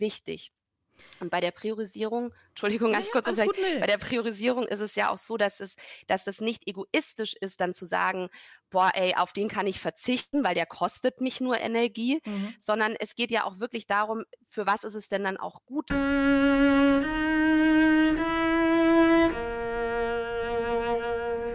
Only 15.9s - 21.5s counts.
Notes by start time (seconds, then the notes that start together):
15.90 C#4
17.02 D#4
18.17 E4
19.31 A#3